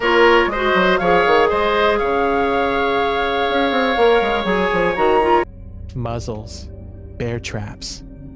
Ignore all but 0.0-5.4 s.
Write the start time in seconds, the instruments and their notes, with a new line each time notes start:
0.00 bassoon A#3, clarinet F4, oboe A#4, flute C#5
0.47 bassoon G#3, oboe C5, flute D#5
0.54 clarinet F#4
0.74 bassoon F#3
0.97 bassoon F3, clarinet G#4, oboe C#5, flute F5
1.26 bassoon D#3
1.48 bassoon G#3, oboe C5, flute D#5
1.98 bassoon C#3, oboe C#5, flute F5
3.48 bassoon C#4
3.70 bassoon C4
3.97 bassoon A#3, clarinet A#4
4.21 bassoon G#3
4.44 bassoon F#3, clarinet G#4, flute G#5
4.72 bassoon F3
4.95 bassoon D#3, clarinet F#4, flute A#5
5.22 clarinet F4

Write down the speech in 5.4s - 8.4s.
muzzles, bear traps,